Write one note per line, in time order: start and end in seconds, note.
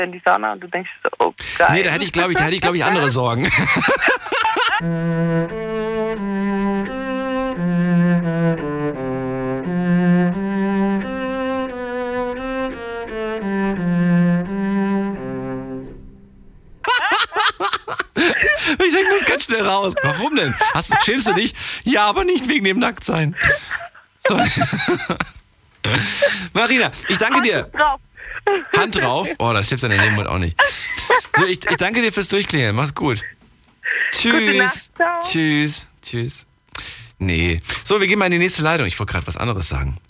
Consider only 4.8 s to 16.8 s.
4.80 5.49 E3
5.50 6.16 A3
6.16 6.85 G3
6.87 7.56 C4
7.56 8.23 F3
8.23 8.57 E3
8.61 8.94 D3
8.94 9.63 C3
9.65 10.32 F3
10.32 11.01 G3
11.02 11.69 C4
11.69 12.37 B3
12.37 12.71 C4
12.73 13.08 A#3
13.09 13.41 A3
13.41 13.76 G3
13.76 14.45 F3
14.46 15.15 G3
15.15 15.84 C3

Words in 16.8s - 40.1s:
ich ich muss ganz schnell raus. Warum denn? Hast, schämst du dich? Ja, aber nicht wegen dem Nacktsein. So. Marina, ich danke dir. Hand drauf. Oh, das hilft dann in dem Moment auch nicht. So, ich, ich danke dir fürs Durchklingeln. Mach's gut. Tschüss. Tschüss. Tschüss. Nee. So, wir gehen mal in die nächste Leitung. Ich wollte gerade was anderes sagen.